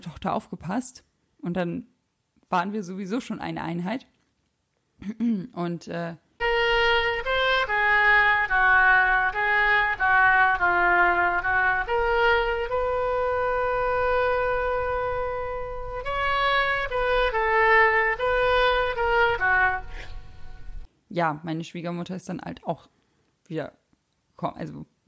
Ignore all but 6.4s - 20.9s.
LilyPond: \new Staff \with { instrumentName = "oboe" } { \time 4/4 \tempo 4 = 143 ais'2 c''4 gis'4~ | gis'4 fis'2 gis'4~ | gis'8 fis'4. f'2 | fis'4 ais'2 b'4~ |
b'1~ | b'2. cis''4~ | cis''4 b'4 a'2 | b'2 ais'4 fis'4 | }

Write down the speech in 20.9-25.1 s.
ja, meine Schwiegermutter ist dann halt auch wieder, also